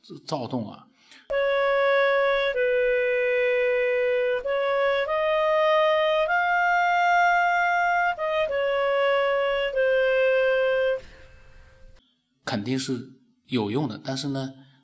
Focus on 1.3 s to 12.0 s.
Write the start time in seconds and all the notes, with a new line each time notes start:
1.30 C#5
2.54 B4
4.44 C#5
5.06 D#5
6.27 F5
8.17 D#5
8.48 C#5
9.73 C5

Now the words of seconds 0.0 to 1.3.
躁动啊，